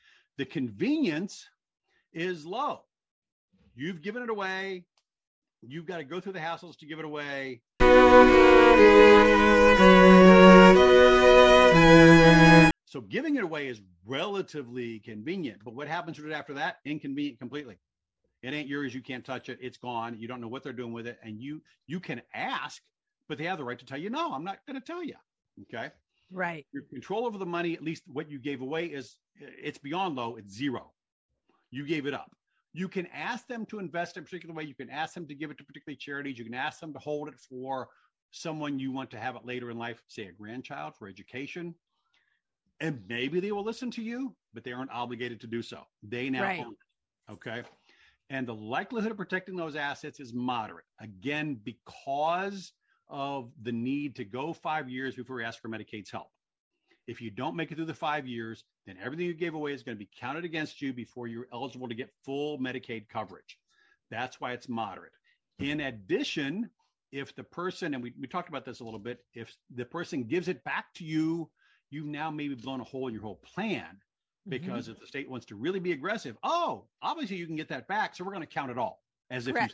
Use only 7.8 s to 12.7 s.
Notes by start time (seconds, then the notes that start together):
7.80 B3 D#4 F#4 B4
8.29 A#3
8.77 G#3 G#4
9.25 B4
9.78 F#3 F#4 C#5
10.26 A#4
10.73 B3 B4 D#5
11.71 E3 E4 G#5
12.22 D#4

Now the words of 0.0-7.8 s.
The convenience is low. You've given it away. You've got to go through the hassles to give it away.